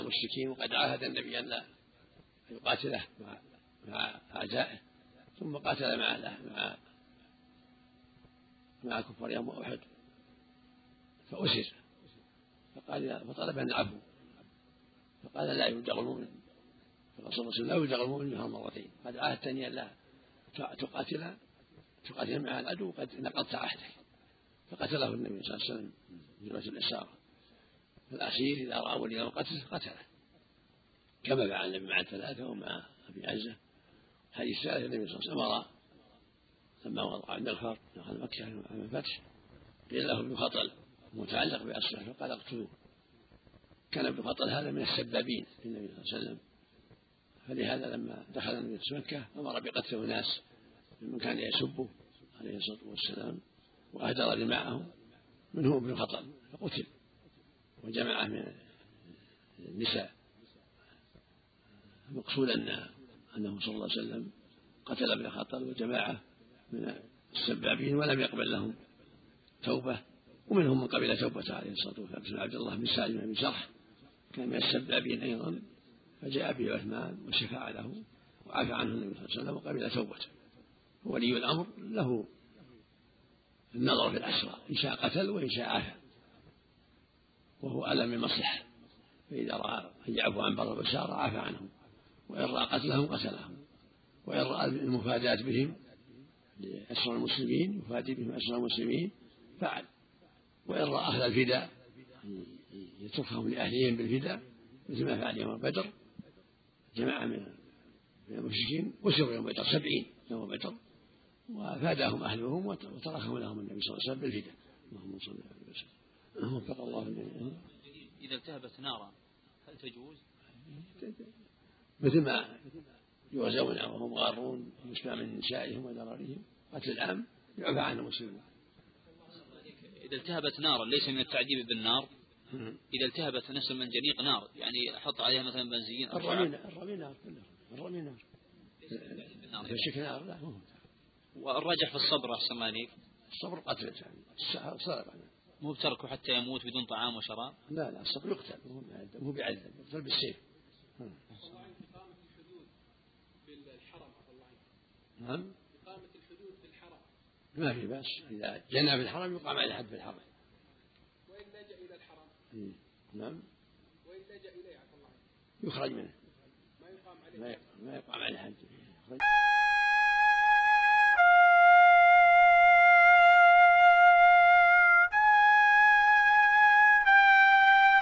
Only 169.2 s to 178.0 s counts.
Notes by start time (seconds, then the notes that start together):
169.20 G#5
171.16 F5
175.11 G#5
177.06 G5